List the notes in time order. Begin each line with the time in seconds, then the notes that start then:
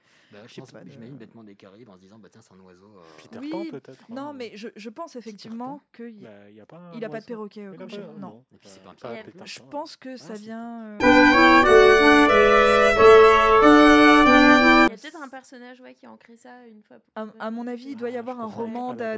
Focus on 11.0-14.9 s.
11.00 B3 D4 B4 G5
11.32 E4 C#5
11.62 A3 F#4 D5 F#5
11.99 D4
12.28 G#3 B4 E5
12.95 A3 A4 C#5
13.61 D4 D5 F#5
14.25 B3 D4 G5
14.59 E4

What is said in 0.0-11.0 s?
Bah, Je je sais pense, pas, de- j'imagine bêtement des Caraïbes en se disant bah tiens c'est un oiseau. euh, Peter Oui, Pan peut-être. Non, hein. mais je, je pense effectivement qu'il Bah, y a pas un il a pas de perroquet. euh, pas- non. Et puis c'est pas un pirate. Je Pan. pense que ça c'est- vient.